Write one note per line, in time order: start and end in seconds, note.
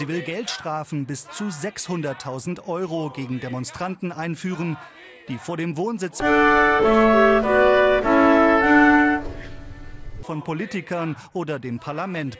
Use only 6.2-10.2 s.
6.20 6.80 D4
6.20 7.12 A4
6.20 6.81 D5
6.20 6.81 F#5
6.83 7.41 A3
6.83 7.41 C#5
6.83 7.42 E5
7.12 7.42 G4
7.41 8.01 B3
7.41 8.03 F#4
7.41 8.01 B4
7.41 8.02 D5
8.03 8.63 C#4
8.03 8.61 E4
8.03 9.23 A4
8.03 8.60 E5
8.60 9.21 D4
8.60 9.23 D4
8.60 9.20 F#5